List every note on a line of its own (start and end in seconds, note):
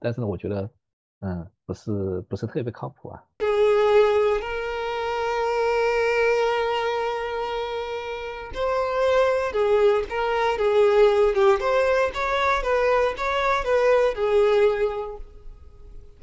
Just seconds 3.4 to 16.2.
3.40 4.41 G#4
4.41 8.51 A#4
8.54 9.52 C5
9.52 10.03 G#4
10.09 10.58 A#4
10.58 11.35 G#4
11.35 11.60 G4
11.60 12.11 C5
12.13 12.63 C#5
12.63 13.14 B4
13.17 13.64 C#5
13.64 14.14 B4
14.14 15.17 G#4